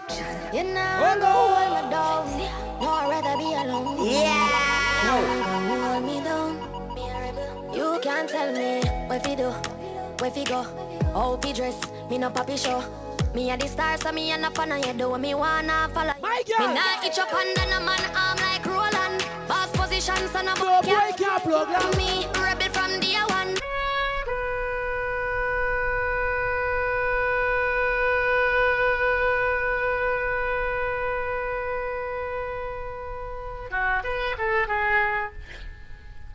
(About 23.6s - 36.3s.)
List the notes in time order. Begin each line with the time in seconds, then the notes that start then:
23.60 C#5
24.26 B4
33.70 F#4
34.03 B4
34.38 A4
34.67 G#4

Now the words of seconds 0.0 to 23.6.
You know I'm gonna hold me down. No, I'd rather be alone. Yeah. No, I'm gonna hold me down. You can't tell me where fi do, where fi go, how fi dress. Me no papi show. Me a the star, so me a up on your do me wanna follow. My girl. Me nah itch up under no man arm like Roland. Boss position, so no No boy break your program. me. Rebel from day one.